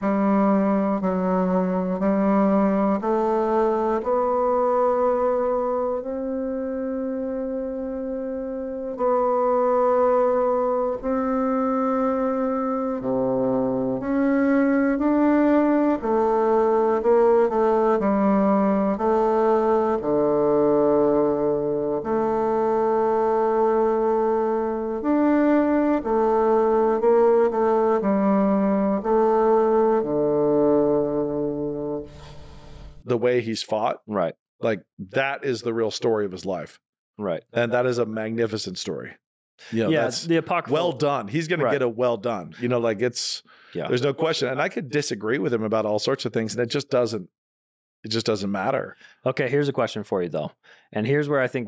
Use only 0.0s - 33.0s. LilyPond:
\new Staff \with { instrumentName = "bassoon" } { \time 4/4 \tempo 4 = 60 g4 fis4 g4 a4 | b2 c'2~ | c'4 b2 c'4~ | c'4 c4 cis'4 d'4 |
a4 ais8 a8 g4 a4 | d2 a2~ | a4 d'4 a4 ais8 a8 | g4 a4 d2 | }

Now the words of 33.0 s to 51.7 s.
the way he's fought, Right. like that is the real story of his life. Right. And that is a magnificent story. You know, yeah. that's The apocryphal. well done. He's going Right. to get a well done. You know, like it's, Yeah. there's no question. And I could disagree with him about all sorts of things, and it just doesn't, it just doesn't matter. Okay, here's a question for you though. And here's where I think